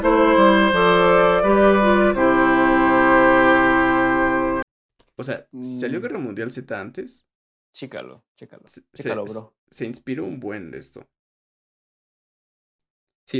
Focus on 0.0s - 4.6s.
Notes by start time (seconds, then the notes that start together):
0.00 A3 E4 C5
0.36 G3
0.72 F3 A4 D5
1.42 G3 G4 B4
1.81 F4
2.14 C3 E4 G4 C5